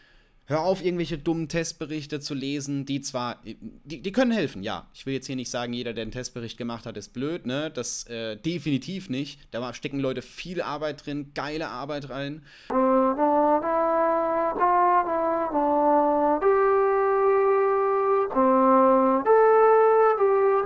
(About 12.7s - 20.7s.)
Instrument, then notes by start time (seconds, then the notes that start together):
trombone
12.70 C4
13.16 D4
13.61 E4
14.59 F4
15.05 E4
15.51 D4
16.41 G4
18.34 C4
19.25 A4
20.17 G4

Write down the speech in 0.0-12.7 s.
Hör auf, irgendwelche dummen Testberichte zu lesen, die zwar, die, die können helfen, ja. Ich will jetzt hier nicht sagen, jeder, der einen Testbericht gemacht hat, ist blöd, ne? Das äh, definitiv nicht. Da stecken Leute viel Arbeit drin, geile Arbeit rein,